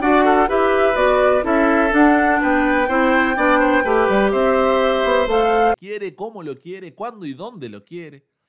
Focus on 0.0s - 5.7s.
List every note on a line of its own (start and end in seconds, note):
0.00 0.48 D4
0.00 0.47 F#4
0.00 0.24 D5
0.00 0.49 F#5
0.24 0.48 A4
0.47 0.95 E4
0.47 0.94 G4
0.47 1.44 B4
0.47 0.95 E5
0.94 1.43 B3
0.94 1.41 F#4
0.94 1.43 D5
1.41 1.91 C#4
1.41 1.89 E4
1.41 2.40 A4
1.41 1.93 E5
1.90 2.86 D4
1.90 2.40 D4
1.90 2.41 F#5
2.41 2.88 B3
2.41 2.88 B4
2.41 4.31 G5
2.88 3.36 C4
2.88 3.35 E4
2.88 3.36 C5
3.35 3.84 B3
3.35 3.83 D4
3.35 3.58 D5
3.58 3.83 C5
3.84 4.08 A3
3.84 5.26 G4
3.84 4.31 B4
4.09 4.33 G3
4.31 5.04 C4
4.31 5.74 C5
4.31 5.27 E5
5.04 5.26 B3
5.26 5.74 A3
5.26 5.74 A4
5.26 5.74 F5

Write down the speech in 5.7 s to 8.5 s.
quiere, cómo lo quiere, cuándo y dónde lo quiere.